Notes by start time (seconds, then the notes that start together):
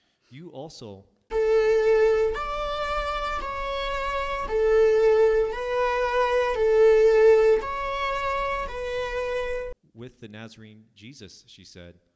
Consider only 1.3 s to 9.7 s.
1.30 A4
2.34 D5
3.41 C#5
4.48 A4
5.52 B4
6.55 A4
7.62 C#5
8.67 B4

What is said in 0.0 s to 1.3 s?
You also